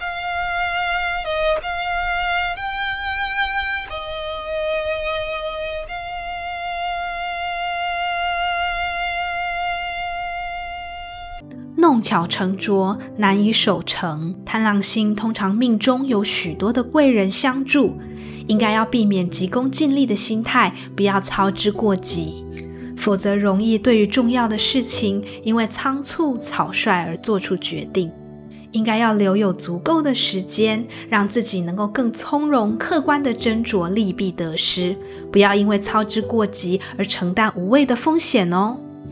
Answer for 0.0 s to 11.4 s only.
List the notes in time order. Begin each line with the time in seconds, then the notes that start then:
0.00 F5
1.24 D#5
1.62 F5
2.56 G5
3.89 D#5
5.88 F5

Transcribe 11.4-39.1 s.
弄巧成拙，难以守成。贪狼星通常命中有许多的贵人相助。应该要避免急功近利的心态，不要操之过急，否则容易对于重要的事情因为仓促草率而做出决定。应该要留有足够的时间，让自己能够更从容、客观的斟酌利弊得失，不要因为操之过急而承担无谓的风险哦。